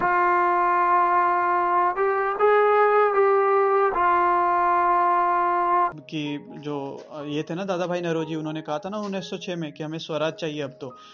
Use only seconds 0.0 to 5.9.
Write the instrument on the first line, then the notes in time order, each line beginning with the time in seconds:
trombone
0.00 F4
1.96 G4
2.39 G#4
3.13 G4
3.94 F4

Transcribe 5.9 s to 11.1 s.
कि जो ये थे ना दादा भाई नरोजी उन्होंने कहा था ना उन्नीस सौ छः में कि हमें स्वराज चाहिए अब तो।